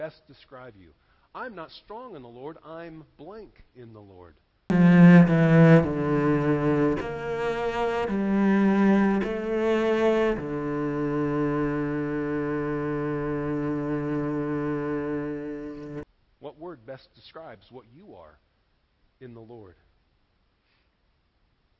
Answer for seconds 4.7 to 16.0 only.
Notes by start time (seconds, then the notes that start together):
4.70 F3
5.27 E3
5.83 D3
7.00 A#3
8.08 G3
9.23 A3
10.37 D3